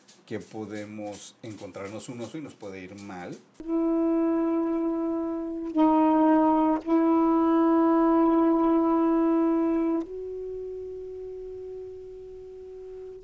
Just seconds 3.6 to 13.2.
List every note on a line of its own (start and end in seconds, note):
3.60 5.71 E4
5.71 6.78 D#4
6.81 10.02 E4
10.02 13.24 F#4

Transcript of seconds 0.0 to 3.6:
que podemos encontrarnos un oso y nos puede ir mal,